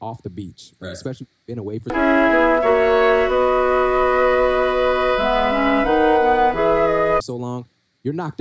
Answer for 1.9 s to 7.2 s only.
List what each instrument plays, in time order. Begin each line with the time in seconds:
1.90 bassoon C#4, clarinet E4, oboe G#4, flute E5
2.29 bassoon B3
2.61 bassoon A#3, clarinet F#4, oboe C#5
3.27 bassoon B3, oboe B4, flute D#5
5.17 bassoon G#3, clarinet B3, flute E5
5.51 clarinet C#4
5.84 bassoon D#3, clarinet D#4, flute F#5
6.20 clarinet B3
6.52 bassoon E3, clarinet G#4, flute E5
6.87 flute D#5